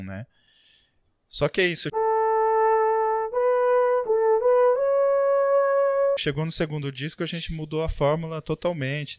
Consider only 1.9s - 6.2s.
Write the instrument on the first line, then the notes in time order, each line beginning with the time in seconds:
horn
1.92 A4
3.32 B4
4.06 A4
4.40 B4
4.75 C#5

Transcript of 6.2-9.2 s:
chegou no segundo disco, a gente mudou a fórmula totalmente,